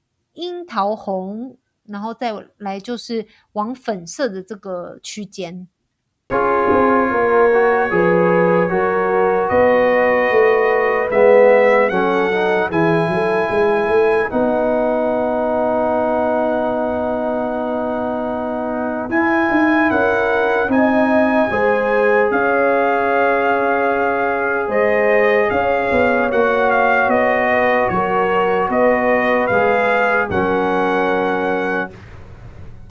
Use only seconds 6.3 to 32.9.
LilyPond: <<
  \new Staff \with { instrumentName = "trumpet" } { \time 4/4 \tempo 4 = 75 cis''1 | dis''2 e''4 fis''4 | gis''2 fis''2~ | fis''1 |
gis''4 fis''4 gis''2 | f''2. dis''4 | f''4 fis''8 f''8 dis''4 cis''4 | dis''4 f''4 fis''2 | }
  \new Staff \with { instrumentName = "horn" } { \time 4/4 gis'4 ais'4 b'4 ais'4 | b'2. a'4 | gis'8 a'8 b'2.~ | b'1~ |
b'4 ais'4 dis''4 c''4 | cis''2. c''4 | cis''2~ cis''8 b'8 ais'4 | b'2 ais'2 | }
  \new Staff \with { instrumentName = "trombone" } { \time 4/4 f'4. fis'8 gis'4 fis'4~ | fis'2 b4 cis'8 dis'8 | e'2 dis'2~ | dis'1 |
e'2 dis'4 gis'4~ | gis'1~ | gis'4 fis'2.~ | fis'4 gis'4 cis'2 | }
  \new Staff \with { instrumentName = "tuba" } { \time 4/4 cis'8 c'8 ais4 f4 fis4 | b4 a4 gis4 fis4 | e8 fis8 gis8 a8 b2~ | b1 |
e'8 dis'8 cis'4 c'4 gis4 | cis'2. gis4 | cis'8 b8 ais4 b4 fis4 | b4 gis4 fis2 | }
>>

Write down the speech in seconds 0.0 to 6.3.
樱桃红，然后再来就是往粉色的这个区间。